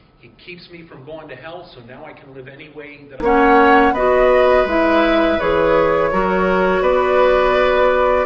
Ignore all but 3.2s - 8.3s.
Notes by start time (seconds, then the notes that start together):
3.20 A#3 C#4 C#5 F#5
3.92 B3 F#4 B4 D#5
4.65 G#3 E4 E5
5.39 E3 G#4 C#5
6.11 F#3 F#4 A#4
6.81 B3 B4 D5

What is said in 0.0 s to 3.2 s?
he keeps me from going to hell, so now I can live any way that